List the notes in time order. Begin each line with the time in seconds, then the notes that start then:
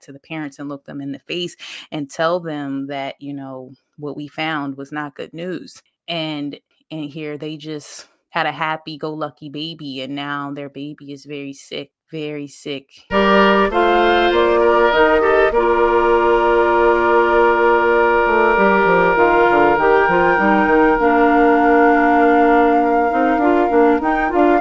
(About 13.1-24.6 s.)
13.10 G3 G4 A#4 D5
13.69 A3 F4 C5 F5
14.31 A#3 D5
14.60 A#4
14.91 D#3 D#4 D#5
15.20 G4 A4
15.50 A#3 A#4 D5
15.57 F4
18.26 A3
18.56 G3 G4
18.85 F3
19.15 D#3 F4 F5
19.50 D3
19.77 D#3 G4 G5
20.07 F3 F4
20.37 G3 D#4
20.66 D#3
20.99 A#3 D4 F5
23.09 C4 D#4
23.37 D4 F4
23.69 A#3 D4
24.00 D#4 G5
24.29 D4 F4 F5